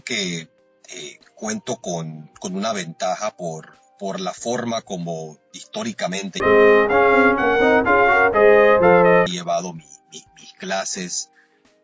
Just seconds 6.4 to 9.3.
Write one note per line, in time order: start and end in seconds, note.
6.40 6.89 G#3
6.40 6.88 C4
6.40 7.37 G#4
6.40 6.88 D#5
6.89 7.11 C#4
6.89 7.60 C#4
6.89 7.36 F5
7.11 7.35 C4
7.37 7.59 A#3
7.37 7.86 A#4
7.37 7.84 F#5
7.59 7.83 C4
7.59 7.84 D#4
7.84 8.32 C#4
7.84 8.07 F4
7.84 8.10 G#4
7.84 8.32 F5
8.07 8.31 F#4
8.07 8.34 A#4
8.32 8.79 G#3
8.32 8.81 G#4
8.32 9.26 C5
8.32 8.80 D#5
8.79 9.26 F3
8.79 9.26 A4
8.79 9.03 F5
9.03 9.26 D#5